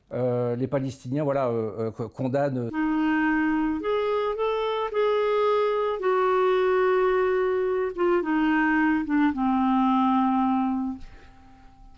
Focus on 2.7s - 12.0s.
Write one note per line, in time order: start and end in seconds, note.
2.70 3.80 D#4
3.80 4.35 G#4
4.35 4.90 A4
4.91 5.99 G#4
5.99 7.92 F#4
7.95 8.22 F4
8.22 9.04 D#4
9.05 9.32 D4
9.33 10.98 C4